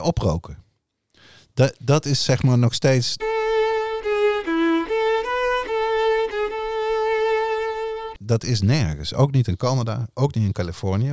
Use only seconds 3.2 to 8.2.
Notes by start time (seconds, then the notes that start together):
3.20 A4
4.03 G#4
4.46 E4
4.88 A4
5.24 B4
5.67 A4
6.30 G#4
6.50 A4